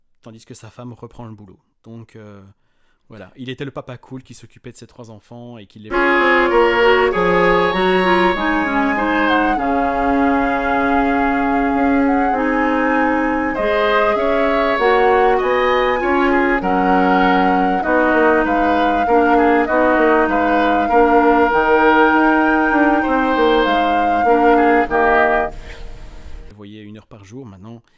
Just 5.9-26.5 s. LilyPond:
<<
  \new Staff \with { instrumentName = "flute" } { \time 4/4 \tempo 4 = 98 cis''2 gis''4 ais''4 | gis''4. fis''8 f''2~ | f''2 fis''8 gis''4.~ | gis''8 dis''4 e''4 fis''4 gis''8~ |
gis''4. fis''2 dis''8~ | dis''8 f''2 dis''4 f''8~ | f''4. g''2~ g''8~ | g''4 f''2 dis''4 | }
  \new Staff \with { instrumentName = "oboe" } { \time 4/4 gis'4 ais'4 cis''2~ | cis''4 c''4 gis'2~ | gis'1~ | gis'8 c''4 cis''2 dis''8~ |
dis''8 cis''8 gis'8 ais'2 fis'8~ | fis'8 b'4 ais'8 gis'8 fis'4 b'8~ | b'8 ais'2.~ ais'8 | c''2 ais'8 gis'8 g'4 | }
  \new Staff \with { instrumentName = "clarinet" } { \time 4/4 f'4. fis'8 gis'4 fis'8 f'8 | dis'8 cis'8 dis'4 cis'2~ | cis'2~ cis'8 dis'4.~ | dis'8 gis'2 fis'4.~ |
fis'8 f'4 cis'2 dis'8~ | dis'4. d'4 dis'4.~ | dis'8 d'4 dis'2~ dis'8~ | dis'2 d'4 ais4 | }
  \new Staff \with { instrumentName = "bassoon" } { \time 4/4 cis'8 c'8 ais4 f4 fis4 | gis2 cis2~ | cis4. cis'4 c'4.~ | c'8 gis4 cis'4 ais4 b8~ |
b8 cis'4 fis2 b8 | ais8 gis4 ais4 b8 ais8 gis8~ | gis8 ais4 dis4 dis'4 d'8 | c'8 ais8 gis4 ais4 dis4 | }
>>